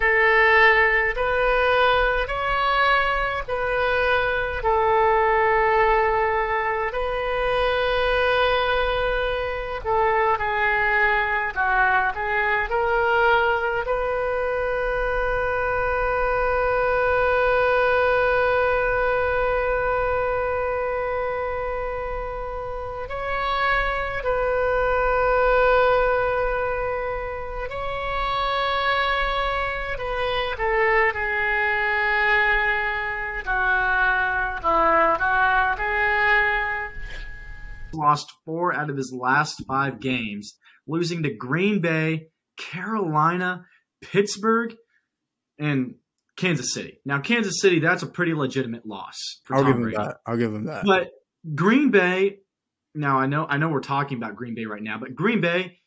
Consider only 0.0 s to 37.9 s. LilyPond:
\new Staff \with { instrumentName = "oboe" } { \time 4/4 \tempo 4 = 52 a'4 b'4 cis''4 b'4 | a'2 b'2~ | b'8 a'8 gis'4 fis'8 gis'8 ais'4 | b'1~ |
b'1 | cis''4 b'2. | cis''2 b'8 a'8 gis'4~ | gis'4 fis'4 e'8 fis'8 gis'4 | }